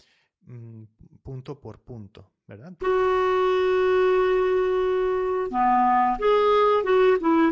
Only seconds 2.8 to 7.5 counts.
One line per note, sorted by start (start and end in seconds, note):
2.81 5.50 F#4
5.50 6.18 B3
6.18 6.83 G#4
6.83 7.17 F#4
7.20 7.52 E4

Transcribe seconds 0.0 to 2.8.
mm, punto por punto, ¿verdad?